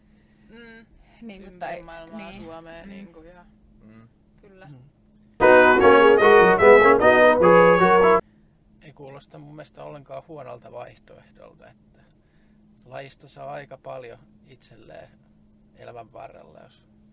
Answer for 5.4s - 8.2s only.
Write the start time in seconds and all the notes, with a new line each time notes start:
5.40 B3 D#4 F#4 B4
5.80 A#3 C#4 C#5
6.00 G#4
6.17 G#3 F#4 A#4 D#5
6.40 F#3
6.57 G#3 B3 G#4 E5
6.80 A#3 C#4
6.99 B3 D#4 F#4 D#5
7.21 B4
7.40 F3 G#4 C#5
7.79 F#3 F#4 A#4
8.02 E4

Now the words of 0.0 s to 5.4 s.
Mm. niin kuin, Ympäri maailmaa niin, Suomeen. mm. Niin kuin, ja, Mm. kyllä. Mm.